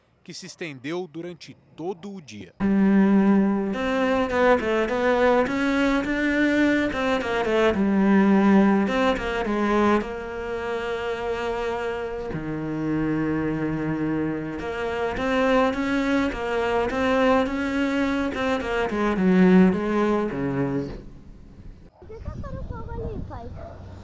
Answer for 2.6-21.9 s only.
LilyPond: \new Staff \with { instrumentName = "cello" } { \time 4/4 \tempo 4 = 105 g2 c'4 b8 a8 | b4 cis'4 d'4. c'8 | ais8 a8 g2 c'8 ais8 | gis4 ais2.~ |
ais4 dis2.~ | dis4 ais4 c'4 cis'4 | ais4 c'4 cis'4. c'8 | ais8 gis8 fis4 gis4 cis4 | }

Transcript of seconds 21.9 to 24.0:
Por que tacaram fogo ali, pai?